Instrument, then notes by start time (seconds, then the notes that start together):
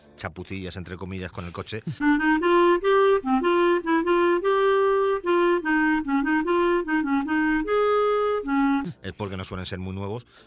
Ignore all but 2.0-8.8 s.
clarinet
2.00 D4
2.18 D#4
2.40 F4
2.81 G4
3.23 C4
3.41 F4
3.83 E4
4.03 F4
4.41 G4
5.23 F4
5.61 D#4
6.04 C#4
6.22 D#4
6.44 F4
6.84 D#4
7.02 C#4
7.24 D#4
7.64 G#4
8.43 C#4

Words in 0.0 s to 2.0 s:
chapucillas, entre comillas, con el coche,